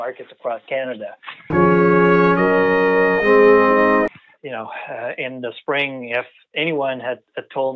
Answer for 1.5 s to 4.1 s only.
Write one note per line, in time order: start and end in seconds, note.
1.50 2.37 F3
1.50 3.21 C#4
1.50 2.37 G#4
1.50 2.36 C#5
2.36 3.21 F#3
2.36 3.23 A#4
2.36 4.07 D#5
3.21 4.07 G#3
3.21 4.08 C4
3.21 3.68 G#4
3.68 4.08 D#4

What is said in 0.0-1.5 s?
markets across Canada.